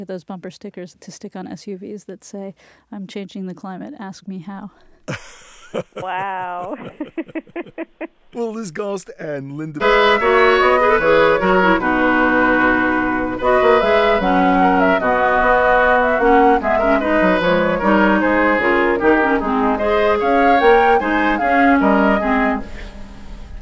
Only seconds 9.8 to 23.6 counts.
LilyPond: <<
  \new Staff \with { instrumentName = "flute" } { \time 4/4 \tempo 4 = 150 e''2 dis''4 cis''4~ | cis''4 b'2.~ | b'4 dis''4 e''4 fis''4~ | fis''8 e''8 dis''2~ dis''8 e''8 |
fis''4 e''4 dis''4 cis''4~ | cis''4 c''4 ais'2 | gis'4 dis''4 f''4 g''4 | gis''4 f''4 dis''2 | }
  \new Staff \with { instrumentName = "oboe" } { \time 4/4 b'4 cis''4. b'4. | ais'4 fis'2.~ | fis'4 b'2. | ais'4 fis'2.~ |
fis'4 gis'8 ais'8 b'2 | ais'4 gis'2 g'4 | dis'4 c''4 cis''2 | c''4 gis'4 ais'4 gis'4 | }
  \new Staff \with { instrumentName = "clarinet" } { \time 4/4 gis'4 fis'4. gis'16 a'16 gis'4 | fis'8 e'8 dis'2.~ | dis'4 fis'4 gis'4 cis'4~ | cis'4 b2. |
cis'4 b8 cis'8 dis'4 gis4 | dis'2 f'4 dis'8 cis'8 | c'4 gis'2 ais'4 | dis'4 cis'2 c'4 | }
  \new Staff \with { instrumentName = "bassoon" } { \time 4/4 gis4 ais4 b4 e4 | fis4 b,2.~ | b,4 b8 ais8 gis4 fis4~ | fis4 b,4 b2 |
ais4 gis4. fis8 f4 | g4 gis4 cis4 dis4 | gis2 cis'4 ais4 | gis4 cis'4 g4 gis4 | }
>>